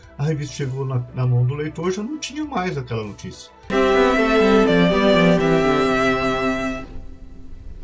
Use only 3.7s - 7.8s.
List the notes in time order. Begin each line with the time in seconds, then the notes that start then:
3.70 C4 G4 E5
3.94 B3
4.16 A3 A4
4.40 G3
4.66 F3 D5
4.87 G3 B3 G4
5.14 F3
5.39 E3 C4 E5
5.63 D3
5.85 C3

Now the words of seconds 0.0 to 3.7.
a revista chegou na, na mão do leitor já não tinha mais aquela notícia.